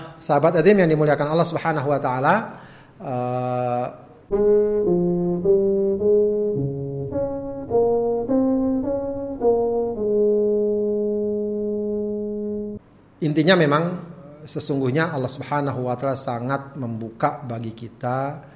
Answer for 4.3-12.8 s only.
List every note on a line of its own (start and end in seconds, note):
4.31 4.85 G#3
4.85 5.42 F3
5.43 5.99 G3
5.99 6.55 G#3
6.55 7.11 C#3
7.11 7.68 C#4
7.70 8.27 A#3
8.28 8.83 C4
8.83 9.39 C#4
9.40 9.95 A#3
9.95 12.78 G#3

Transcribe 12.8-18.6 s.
intinya memang sesungguhnya Allah Subhanahu wa taala sangat membuka bagi kita